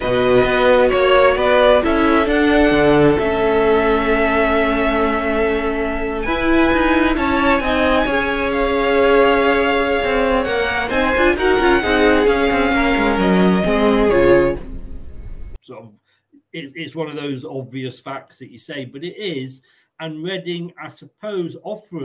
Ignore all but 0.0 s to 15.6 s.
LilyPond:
<<
  \new Staff \with { instrumentName = "violin" } { \time 4/4 \tempo 4 = 132 dis''2 cis''4 d''4 | e''4 fis''2 e''4~ | e''1~ | e''4.~ e''16 gis''2 a''16~ |
a''8. gis''2 f''4~ f''16~ | f''2. fis''4 | gis''4 fis''2 f''4~ | f''4 dis''2 cis''4 | }
  \new Staff \with { instrumentName = "violin" } { \time 4/4 b'2 cis''4 b'4 | a'1~ | a'1~ | a'4.~ a'16 b'2 cis''16~ |
cis''8. dis''4 cis''2~ cis''16~ | cis''1 | c''4 ais'4 gis'2 | ais'2 gis'2 | }
  \new Staff \with { instrumentName = "viola" } { \time 4/4 fis'1 | e'4 d'2 cis'4~ | cis'1~ | cis'4.~ cis'16 e'2~ e'16~ |
e'8. dis'4 gis'2~ gis'16~ | gis'2. ais'4 | dis'8 f'8 fis'8 f'8 dis'4 cis'4~ | cis'2 c'4 f'4 | }
  \new Staff \with { instrumentName = "cello" } { \time 4/4 b,4 b4 ais4 b4 | cis'4 d'4 d4 a4~ | a1~ | a4.~ a16 e'4 dis'4 cis'16~ |
cis'8. c'4 cis'2~ cis'16~ | cis'2 c'4 ais4 | c'8 d'8 dis'8 cis'8 c'4 cis'8 c'8 | ais8 gis8 fis4 gis4 cis4 | }
>>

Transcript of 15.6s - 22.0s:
sort of it, it's one of those obvious facts that you say, but it is. And Reading, I suppose, offer